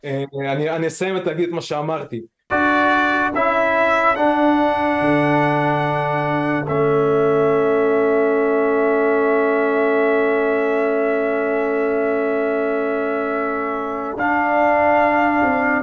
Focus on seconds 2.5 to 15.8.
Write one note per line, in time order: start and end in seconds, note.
2.50 3.34 D4
2.50 3.33 F#4
2.50 15.82 A4
2.50 3.32 D5
3.34 4.17 C#4
3.34 4.15 E4
3.34 4.15 E5
4.15 6.65 D4
4.15 5.00 D4
4.15 6.65 F#5
5.00 6.67 D3
6.67 14.16 A3
6.67 14.17 C#4
6.67 14.17 E5
14.16 15.41 D4
14.16 15.82 D4
14.16 15.82 F5
15.42 15.82 C4